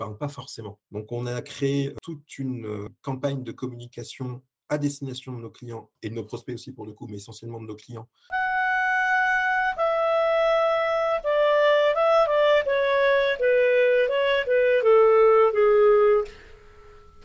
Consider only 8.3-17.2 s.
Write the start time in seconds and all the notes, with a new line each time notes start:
8.30 F#5
9.75 E5
11.23 D5
11.94 E5
12.27 D5
12.65 C#5
13.39 B4
14.08 C#5
14.46 B4
14.82 A4
15.52 G#4